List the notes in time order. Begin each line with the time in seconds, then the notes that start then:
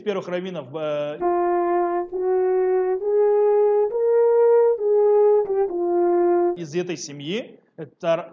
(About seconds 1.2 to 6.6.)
1.20 F4
2.12 F#4
3.00 G#4
3.90 A#4
4.78 G#4
5.45 G4
5.69 F4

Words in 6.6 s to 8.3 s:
из этой семьи, это